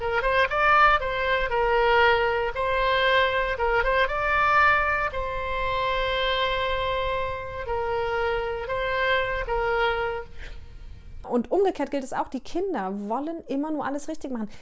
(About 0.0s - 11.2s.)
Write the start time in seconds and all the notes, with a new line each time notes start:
0.00 A#4
0.22 C5
0.49 D5
1.00 C5
1.49 A#4
2.54 C5
3.58 A#4
3.83 C5
4.07 D5
5.12 C5
7.66 A#4
8.67 C5
9.47 A#4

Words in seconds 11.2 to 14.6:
Und umgekehrt gilt es auch, die Kinder wollen immer nur alles richtig machen.